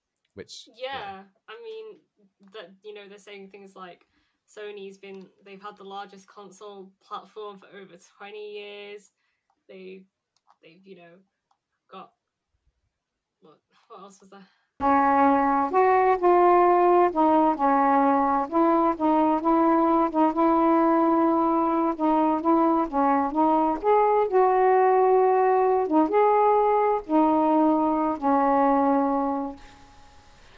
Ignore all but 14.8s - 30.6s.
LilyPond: \new Staff \with { instrumentName = "saxophone" } { \time 4/4 \tempo 4 = 130 cis'2 fis'4 f'4~ | f'4 dis'4 cis'2 | e'4 dis'4 e'4. dis'8 | e'2.~ e'8 dis'8~ |
dis'8 e'4 cis'4 dis'4 gis'8~ | gis'8 fis'2.~ fis'8 | dis'8 gis'2 dis'4.~ | dis'4 cis'2. | }